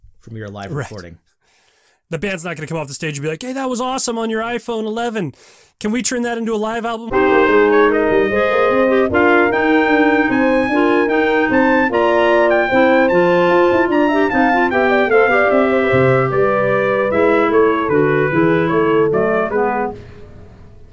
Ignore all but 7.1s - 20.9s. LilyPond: <<
  \new Staff \with { instrumentName = "trumpet" } { \time 4/4 \tempo 4 = 150 c''4. cis''8 dis''2~ | dis''4 f''4 g''2 | gis''2 g''4 a''4 | ais''4. g''4. a''4~ |
a''4 ais''4 a''4 g''4 | f''4 e''2 d''4~ | d''4 e''4 cis''4 b'4~ | b'4 cis''4 d''4 b'4 | }
  \new Staff \with { instrumentName = "horn" } { \time 4/4 g'4 gis'4 ais'4 c''4~ | c''4 ais'2. | c''4 ais'2 c''4 | d''2 c''2~ |
c''4 d''8 e''8 f''4 e''8 d''8 | c''8 d''4 c''16 b'16 c''4 b'4~ | b'2 a'2 | gis'4 a'2 gis'4 | }
  \new Staff \with { instrumentName = "clarinet" } { \time 4/4 dis'2. gis'4~ | gis'8 g'8 f'4 dis'2~ | dis'4 f'4 dis'2 | f'2 e'4 f'4~ |
f'4. g'8 dis'8 f'8 g'4 | a'8 g'2.~ g'8~ | g'4 e'2 fis'4 | e'2 a4 b4 | }
  \new Staff \with { instrumentName = "tuba" } { \time 4/4 c'8 ais8 gis4. g8 gis8 ais8 | c'4 d'4 dis'4 d'4 | c'4 d'4 dis'4 c'4 | ais2 c'4 f4 |
f'8 e'8 d'4 c'4 b4 | a8 b8 c'4 c4 g4~ | g4 gis4 a4 d4 | e4 a4 fis4 gis4 | }
>>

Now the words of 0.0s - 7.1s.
from your live Right. recording. the band's not going to come off the stage and be like, hey, that was awesome on your iPhone 11. Can we turn that into a live album?